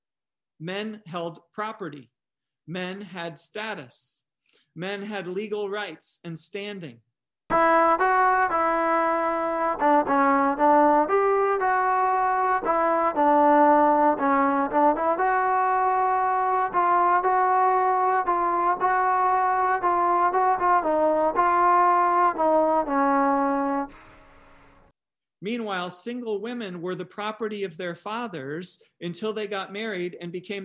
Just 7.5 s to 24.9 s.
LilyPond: \new Staff \with { instrumentName = "trombone" } { \time 4/4 \tempo 4 = 117 e'4 fis'4 e'2~ | e'8 d'8 cis'4 d'4 g'4 | fis'2 e'4 d'4~ | d'4 cis'4 d'8 e'8 fis'4~ |
fis'2 f'4 fis'4~ | fis'4 f'4 fis'2 | f'4 fis'8 f'8 dis'4 f'4~ | f'4 dis'4 cis'2 | }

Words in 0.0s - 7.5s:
Men held property, men had status, men had legal rights and standing.